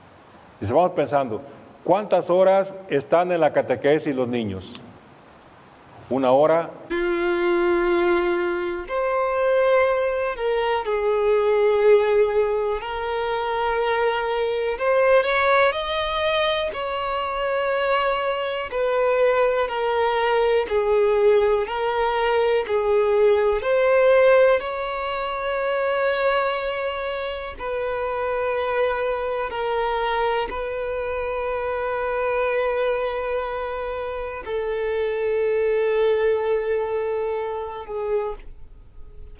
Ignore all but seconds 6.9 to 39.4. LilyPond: \new Staff \with { instrumentName = "violin" } { \time 4/4 \tempo 4 = 61 f'2 c''4. ais'8 | gis'2 ais'2 | c''8 cis''8 dis''4 cis''2 | b'4 ais'4 gis'4 ais'4 |
gis'4 c''4 cis''2~ | cis''4 b'2 ais'4 | b'1 | a'2.~ a'8 gis'8 | }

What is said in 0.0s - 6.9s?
Dice, vamos pensando, ¿cuántas horas están en la catequesis los niños? Una hora